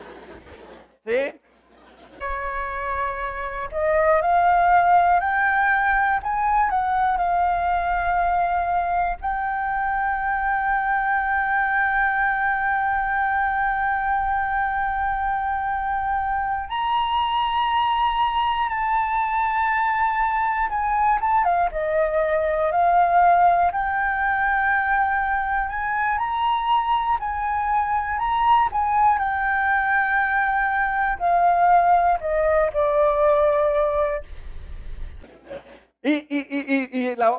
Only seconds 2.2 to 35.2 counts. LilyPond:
\new Staff \with { instrumentName = "flute" } { \time 4/4 \tempo 4 = 60 cis''4. dis''8 f''4 g''4 | gis''8 fis''8 f''2 g''4~ | g''1~ | g''2~ g''8 ais''4.~ |
ais''8 a''2 gis''8 a''16 f''16 dis''8~ | dis''8 f''4 g''2 gis''8 | ais''4 gis''4 ais''8 gis''8 g''4~ | g''4 f''4 dis''8 d''4. | }